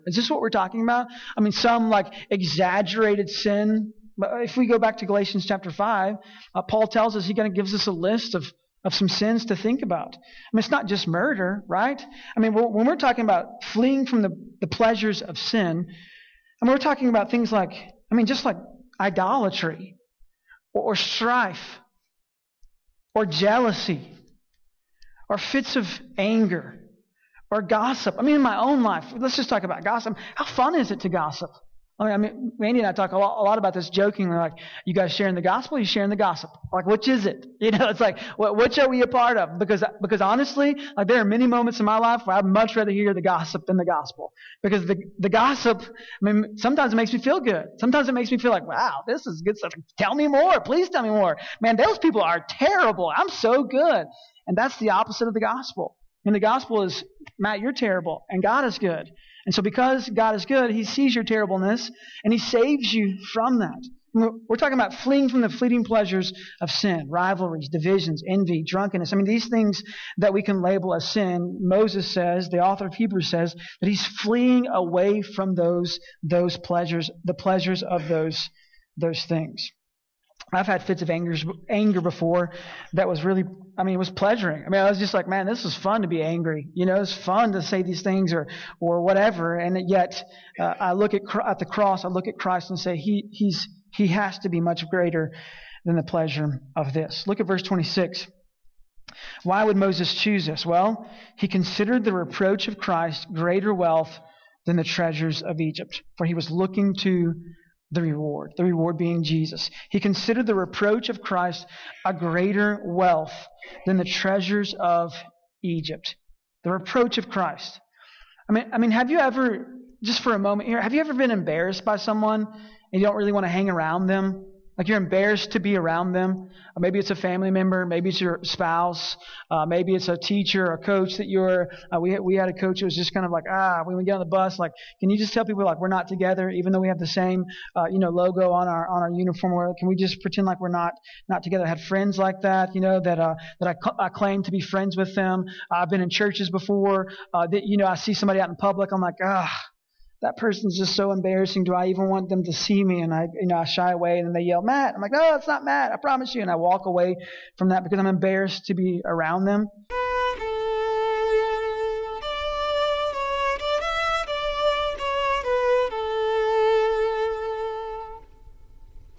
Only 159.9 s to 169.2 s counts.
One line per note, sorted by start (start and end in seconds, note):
159.90 160.36 B4
160.39 162.21 A4
162.21 163.13 D5
163.13 163.59 C#5
163.59 163.80 D5
163.80 164.26 E5
164.26 164.95 D5
164.98 165.44 C#5
165.44 165.89 B4
165.89 168.18 A4